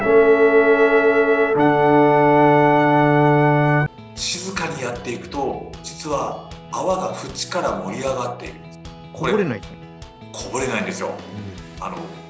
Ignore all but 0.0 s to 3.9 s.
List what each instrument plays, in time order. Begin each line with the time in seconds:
0.00 tuba A3, trombone C#4, horn A4, trumpet E5
1.54 tuba D3, trombone D4, trumpet F#5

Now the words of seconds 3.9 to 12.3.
静かにやっていくと実は泡が縁から盛り上がっている。こぼれない。こぼれないんですよ。あの